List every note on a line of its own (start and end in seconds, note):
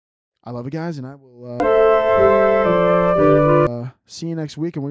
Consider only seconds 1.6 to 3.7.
1.60 2.13 A3
1.60 3.14 A4
1.60 3.16 C5
1.60 2.64 E5
2.16 2.64 G3
2.64 3.16 F3
2.64 3.67 D5
3.14 3.67 D3
3.14 3.40 G4
3.14 3.67 B4
3.45 3.67 F4